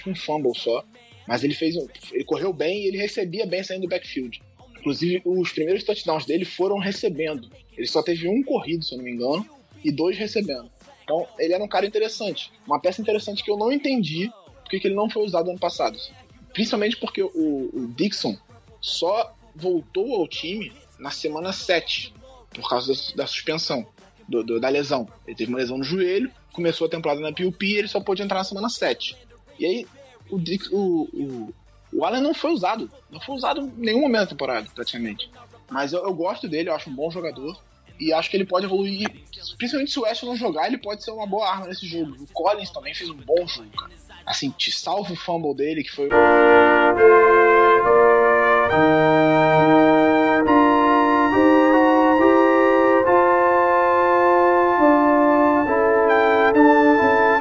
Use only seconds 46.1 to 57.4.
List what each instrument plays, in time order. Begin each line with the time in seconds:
46.10 tuba A#3, trombone D4, horn F4, trumpet A#4
46.95 tuba A3, trombone F4, trumpet C5
47.84 tuba A#3, horn A#4, trumpet D5
48.69 tuba D#3, trombone D#4, trumpet G5
49.57 tuba D#4
50.45 tuba D4, trombone F4, trumpet A#5
51.31 tuba D#4, trombone G4, horn C5
51.72 trombone F#4
52.17 tuba E4, trombone G4
53.05 trombone F4, tuba F4, trumpet A5
54.77 tuba D4, horn D5
55.66 tuba C#4, trombone E4, horn A4
56.08 trumpet G5
56.53 tuba D4, trombone D4, trumpet A5
56.96 tuba C#4, trombone E4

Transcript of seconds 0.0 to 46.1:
com fumble só, mas ele fez um, ele correu bem e ele recebia bem saindo do backfield. Inclusive, os primeiros touchdowns dele foram recebendo. Ele só teve um corrido, se eu não me engano, e dois recebendo. Então, ele era um cara interessante. Uma peça interessante que eu não entendi porque que ele não foi usado ano passado. Principalmente porque o, o Dixon só voltou ao time na semana 7, por causa da, da suspensão, do- do- da lesão. Ele teve uma lesão no joelho, começou a temporada na PUP e ele só pôde entrar na semana 7. E aí, o, Dix, o, o, o Allen não foi usado. Não foi usado em nenhum momento da temporada, praticamente. Mas eu, eu gosto dele, eu acho um bom jogador. E acho que ele pode evoluir. Principalmente se o West não jogar, ele pode ser uma boa arma nesse jogo. O Collins também fez um bom jogo, cara. Assim, te salva o fumble dele, que foi